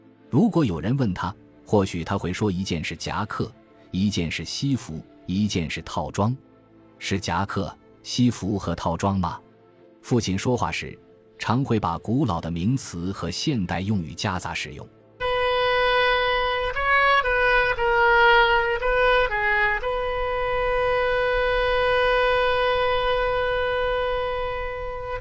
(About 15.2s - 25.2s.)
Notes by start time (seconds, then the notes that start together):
15.20 B4
16.75 C#5
17.23 B4
17.77 A#4
18.80 B4
19.29 G#4
19.82 B4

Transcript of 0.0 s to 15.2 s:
如果有人问他，或许他会说一件是夹克，一件是西服。一件是套装，是夹克、西服和套装吗？父亲说话时常会把古老的名词和现代用语夹杂使用，